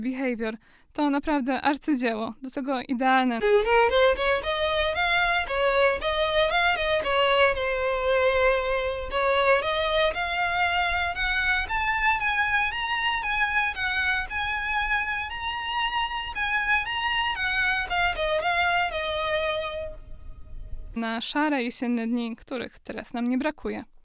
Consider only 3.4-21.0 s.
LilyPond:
\new Staff \with { instrumentName = "violin" } { \time 4/4 \tempo 4 = 116 gis'8 ais'8 c''8 cis''8 dis''4 f''4 | cis''4 dis''4 f''8 dis''8 cis''4 | c''2. cis''4 | dis''4 f''2 fis''4 |
a''4 gis''4 ais''4 gis''4 | fis''4 gis''2 ais''4~ | ais''4 gis''4 ais''4 fis''4 | f''8 dis''8 f''4 dis''2 | }